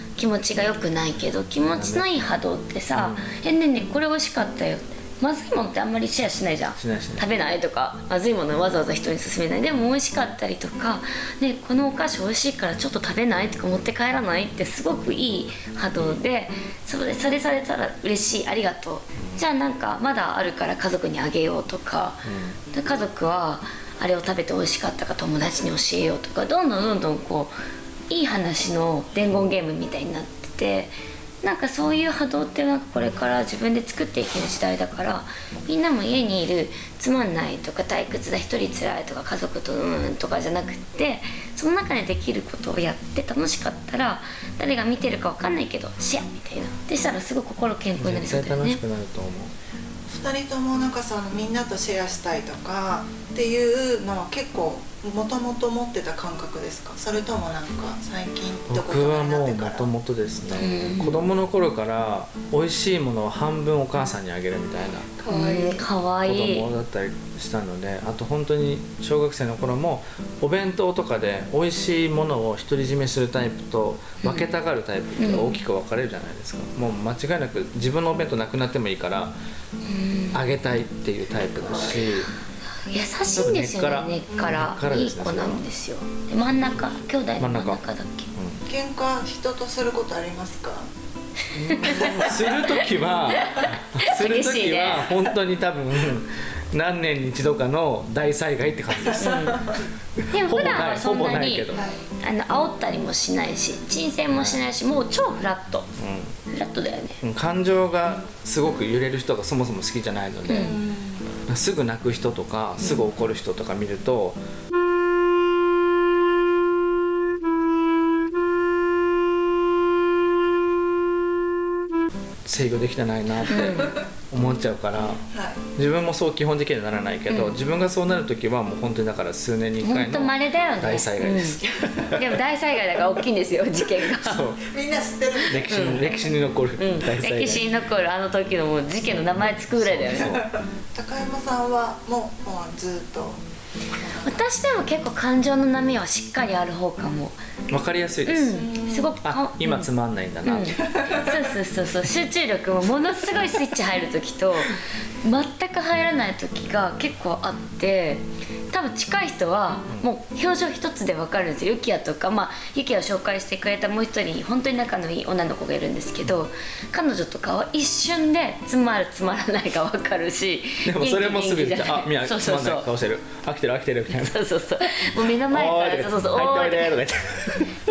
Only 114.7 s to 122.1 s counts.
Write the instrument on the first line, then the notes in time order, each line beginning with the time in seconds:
clarinet
114.70 F4
117.39 E4
118.31 F4
121.89 E4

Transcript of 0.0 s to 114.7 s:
気持ちが良くないけど気持ちのいい波動ってさ「えねえねえこれ美味しかったよ」まずいものってあんまりシェアしないじゃん。食べないとかまずいものわざわざ人に勧めない。でも美味しかったりとか、ね、このお菓子美味しいからちょっと食べないとか持って帰らないってすごくいい波動でそれそれされたら嬉しい。ありがとう。じゃあなんかまだあるから家族にあげようとか、で家族はあれを食べて美味しかったか友達に教えようとか。どんどんどんどんこういい話の伝言ゲームみたいになっててなんかそういう波動ってなんかこれから自分で作っていける時代だからみんなも家にいるつまんないとか退屈だ一人つらいとか家族とうんとかじゃなくってその中でできることをやって楽しかったら誰が見てるかわかんないけどシェアみたいな。でしたらすごく心健康になりそう絶だよね。対楽しくなると思う。二人ともなんかそのみんなとシェアしたいとかっていうのは結構もともと持ってた感覚ですか？それともなんか最近僕はもうになってから？もともとですね、子供の頃から美味しいものを半分お母さんにあげるみたいなかわいい、うん。かわい子い供だったりしたのであと本当に小学生の頃もお弁当とかで美味しいものを独り占めするタイプと分けたがるタイプって大きく分かれるじゃないですか、もう間違いなく自分のお弁当なくなってもいいからあげたいっていうタイプだし優しいんですよね根っから。から。いい子なんですよ。で真ん中。兄弟の真ん中。だっけ？うん喧嘩人とすることありますか？する時はする時は本当に多分何年に一度かの大災害って感じです、でも普段はそんほぼなにないけど、あの煽ったりもしないし沈静もしない。しもう超フラット。フラットだよね。うん。感情がすごく揺れる人がそもそも好きじゃないので、すぐ泣く人とかすぐ怒る人とか見ると